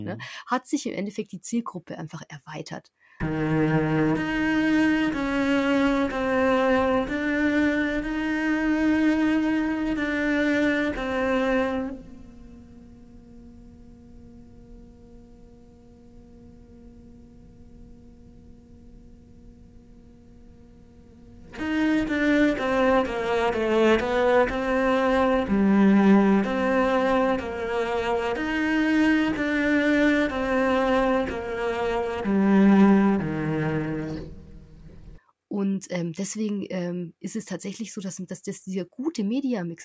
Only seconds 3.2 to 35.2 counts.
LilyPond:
\new Staff \with { instrumentName = "cello" } { \time 4/4 \tempo 4 = 62 dis4 dis'4 cis'4 c'4 | d'4 dis'2 d'4 | c'4 ais2.~ | ais1~ |
ais2. dis'8 d'8 | c'8 ais8 a8 b8 c'4 g4 | c'4 ais4 dis'4 d'4 | c'4 ais4 g4 dis4 | }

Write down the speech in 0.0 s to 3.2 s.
ne, hat sich im Endeffekt die Zielgruppe einfach erweitert.